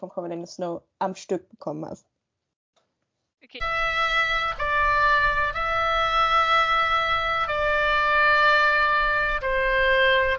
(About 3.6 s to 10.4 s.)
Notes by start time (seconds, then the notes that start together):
3.60 E5
4.58 D5
5.54 E5
7.47 D5
9.41 C5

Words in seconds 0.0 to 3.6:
von Coriolanus Snow am Stück bekommen hast? Okay,